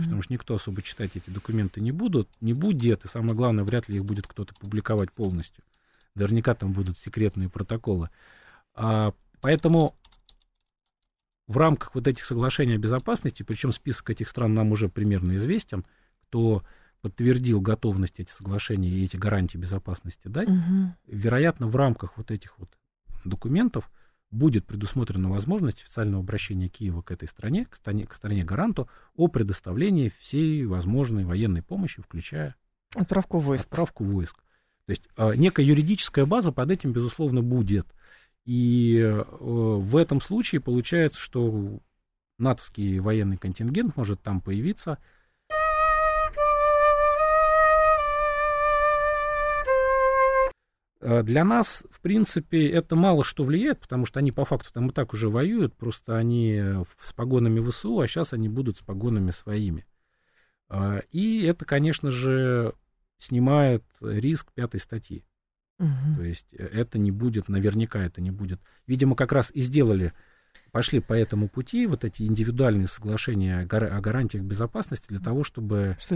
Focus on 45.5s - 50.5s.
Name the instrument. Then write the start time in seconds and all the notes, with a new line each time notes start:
flute
45.50 D#5
46.36 D5
47.17 D#5
47.97 D5
49.66 C5